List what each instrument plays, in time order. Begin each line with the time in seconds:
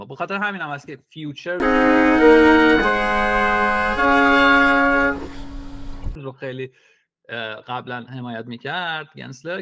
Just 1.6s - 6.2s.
1.60 bassoon C4, cello D#4, trumpet G#4, oboe F#5
2.18 bassoon A#3, trumpet A#4
2.79 bassoon G#3, cello G#4, trumpet C5
3.96 bassoon C#4, trumpet C#5, oboe F5